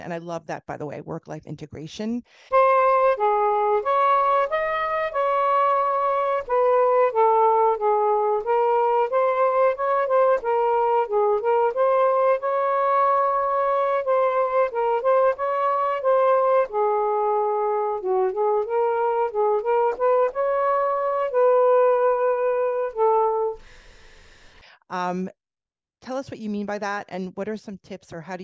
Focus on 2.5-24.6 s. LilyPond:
\new Staff \with { instrumentName = "saxophone" } { \time 4/4 \tempo 4 = 91 c''4 gis'4 cis''4 dis''4 | cis''2 b'4 a'4 | gis'4 ais'4 c''4 cis''8 c''8 | ais'4 gis'8 ais'8 c''4 cis''4~ |
cis''4. c''4 ais'8 c''8 cis''8~ | cis''8 c''4 gis'2 fis'8 | gis'8 ais'4 gis'8 ais'8 b'8 cis''4~ | cis''8 b'2~ b'8 a'4 | }